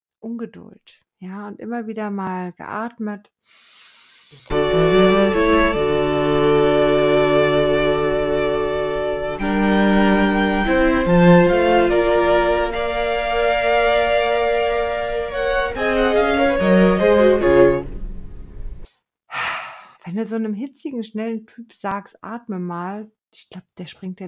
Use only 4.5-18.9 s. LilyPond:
<<
  \new Staff \with { instrumentName = "violin" } { \time 4/4 \tempo 4 = 144 d''2 cis''4 d''4~ | d''1~ | d''2.~ d''8. g''16~ | g''2.~ g''8. a''16~ |
a''8. f''4 d''2 f''16~ | f''1~ | f''2 fis''4 gis''8 fis''8 | f''4 dis''2 cis''4 | }
  \new Staff \with { instrumentName = "violin" } { \time 4/4 a'1~ | a'1~ | a'2.~ a'8. ais'16~ | ais'2~ ais'8. c''4~ c''16~ |
c''4.~ c''16 ais'2 d''16~ | d''1~ | d''2 cis''4 dis''4~ | dis''8 cis''4. c''4 gis'4 | }
  \new Staff \with { instrumentName = "viola" } { \time 4/4 fis'2 e'4 fis'4~ | fis'1~ | fis'2.~ fis'8. d'16~ | d'2~ d'8. e'4 f'16~ |
f'2.~ f'8. ais'16~ | ais'1~ | ais'2. gis'4~ | gis'8 ais'16 b'16 ais'4 gis'8 fis'8 f'4 | }
  \new Staff \with { instrumentName = "cello" } { \time 4/4 d8 e8 fis8 g8 a4 d4~ | d1~ | d2.~ d8. g16~ | g2~ g8. c'4 f16~ |
f8. a4 ais2~ ais16~ | ais1~ | ais2. c'4 | cis'4 fis4 gis4 cis4 | }
>>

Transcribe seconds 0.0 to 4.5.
Ungeduld. Ja, und immer wieder mal geatmet.